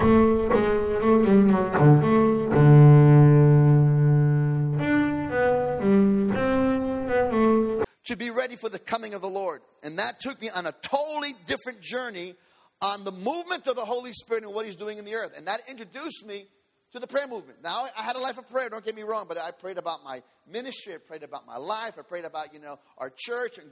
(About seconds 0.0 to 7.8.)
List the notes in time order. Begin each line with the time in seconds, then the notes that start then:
0.00 A3
0.53 G#3
1.01 A3
1.24 G3
1.49 F#3
1.78 D3
2.02 A3
2.53 D3
4.79 D4
5.29 B3
5.80 G3
6.34 C4
7.08 B3
7.30 A3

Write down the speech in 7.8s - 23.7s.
to be ready for the coming of the Lord. And that took me on a totally different journey on the movement of the Holy Spirit and what He's doing in the earth. And that introduced me to the prayer movement. Now, I had a life of prayer, don't get me wrong, but I prayed about my ministry, I prayed about my life, I prayed about, you know, our church and